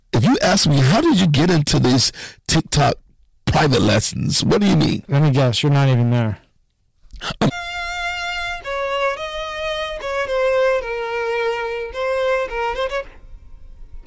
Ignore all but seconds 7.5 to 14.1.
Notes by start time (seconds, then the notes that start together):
7.50 F5
8.64 C#5
9.16 D#5
10.01 C#5
10.27 C5
10.81 A#4
11.93 C5
12.49 A#4
12.75 C5
12.89 C#5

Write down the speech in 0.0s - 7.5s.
if you ask me, how did you get into these TikTok private lessons? What do you mean? Let me guess. You're not even there. I'm